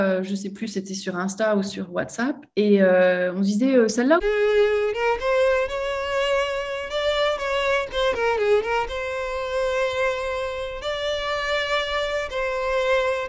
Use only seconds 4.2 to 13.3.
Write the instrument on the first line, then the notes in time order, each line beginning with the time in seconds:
violin
4.20 G#4
4.93 A#4
5.20 C5
5.68 C#5
6.90 D5
7.38 C#5
7.92 C5
8.14 A#4
8.38 G#4
8.62 A#4
8.88 C5
10.81 D5
12.30 C5